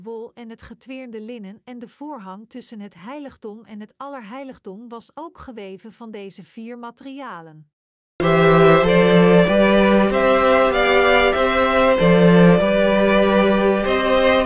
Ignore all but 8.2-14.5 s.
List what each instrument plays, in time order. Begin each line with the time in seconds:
8.20 cello E3, viola G4, violin C5 E5
8.82 cello F3, viola A4, violin D5
9.46 cello G3, viola G4, violin B4
10.09 cello C4, violin C5 E5
10.69 cello B3, violin D5 F5
11.32 cello C4, violin C5 E5
11.97 cello F3, viola A4, violin D5
12.59 cello G3, viola G4, violin B4
13.83 cello C4, violin C5 D#5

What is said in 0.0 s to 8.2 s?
wol en het getweerde linnen en de voorhang tussen het heiligdom en het allerheiligdom was ook geweven van deze vier materialen.